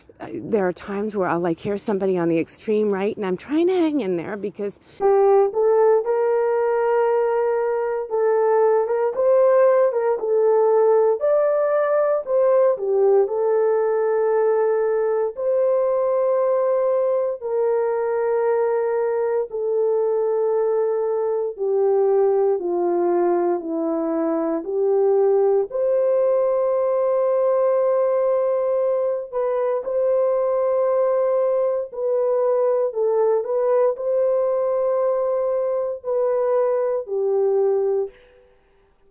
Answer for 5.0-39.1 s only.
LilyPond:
\new Staff \with { instrumentName = "horn" } { \time 4/4 \tempo 4 = 58 g'8 a'8 ais'2 a'8. ais'16 | c''8. ais'16 a'4 d''4 c''8 g'8 | a'2 c''2 | ais'2 a'2 |
g'4 f'4 e'4 g'4 | c''2.~ c''8 b'8 | c''2 b'4 a'8 b'8 | c''2 b'4 g'4 | }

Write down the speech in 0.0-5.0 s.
uh, there are times where I'll like hear somebody on the extreme right and I'm trying to hang in there because,